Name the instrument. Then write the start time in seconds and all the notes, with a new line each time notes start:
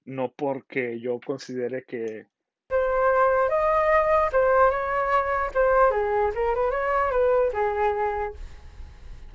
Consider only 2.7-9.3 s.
flute
2.70 C5
3.49 D#5
4.32 C5
4.70 C#5
5.54 C5
5.90 G#4
6.34 A#4
6.54 B4
6.70 C#5
7.11 B4
7.53 G#4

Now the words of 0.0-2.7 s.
No porque yo considere que